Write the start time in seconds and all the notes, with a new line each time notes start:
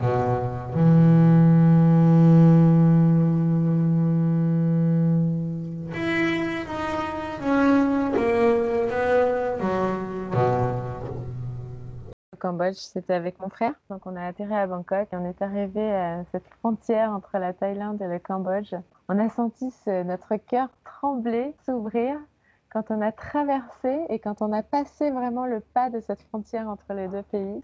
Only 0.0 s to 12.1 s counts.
0.00 B2
0.74 E3
5.94 E4
6.66 D#4
7.40 C#4
8.16 A#3
8.89 B3
9.60 F#3
10.33 B2